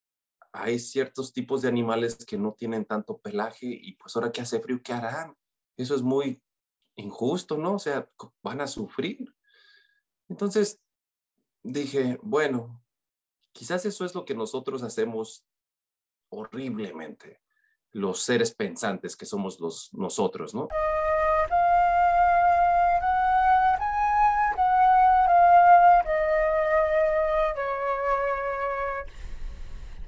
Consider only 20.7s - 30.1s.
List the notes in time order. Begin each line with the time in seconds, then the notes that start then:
20.70 D#5
21.49 F5
23.00 F#5
23.78 G#5
24.55 F#5
25.27 F5
26.04 D#5
27.55 C#5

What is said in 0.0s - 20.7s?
hay ciertos tipos de animales que no tienen tanto pelaje y pues ahora que hace frío, ¿qué harán? Eso es muy injusto, ¿no? O sea, van a sufrir. Entonces dije, bueno, quizás eso es lo que nosotros hacemos horriblemente, los seres pensantes que somos los, nosotros, ¿no?